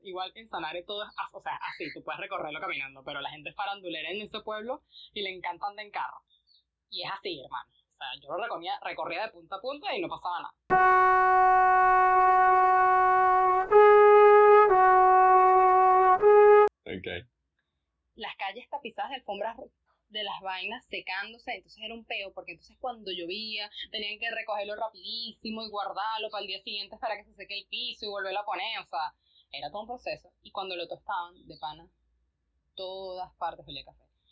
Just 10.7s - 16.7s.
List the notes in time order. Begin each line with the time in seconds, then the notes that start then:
10.70 F#4
13.70 G#4
14.69 F#4
16.20 G#4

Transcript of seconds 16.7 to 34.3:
Ok. las calles tapizadas de alfombras de las vainas secándose, entonces era un peo, porque entonces cuando llovía tenían que recogerlo rapidísimo y guardarlo para el día siguiente para que se seque el piso y volverlo a poner, o sea, era todo un proceso. Y cuando lo tostaban de pana, todas partes olía café.